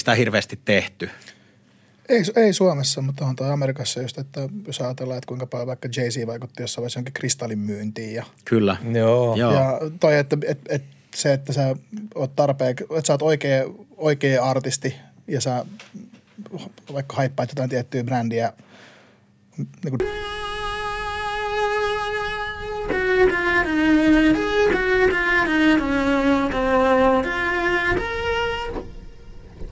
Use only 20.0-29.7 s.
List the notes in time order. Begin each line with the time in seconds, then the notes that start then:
20.00 G#4
22.92 F#4
23.30 F4
23.64 D#4
24.34 G#4
24.73 F#4
25.11 F4
25.46 D#4
25.78 C#4
26.52 C4
27.24 F4
27.97 A#4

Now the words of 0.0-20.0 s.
sitä hirveästi tehty. Ei, ei Suomessa, mutta on toi Amerikassa just, että jos ajatellaan, että kuinka paljon vaikka Jay-Z vaikutti jossain vaiheessa jonkin kristallin myyntiin ja, Kyllä. Joo. Joo. ja toi, että et, et, se, että sä oot tarpeen, että sä oot oikea, oikea artisti ja sä vaikka haippaat jotain tiettyä brändiä, niin kun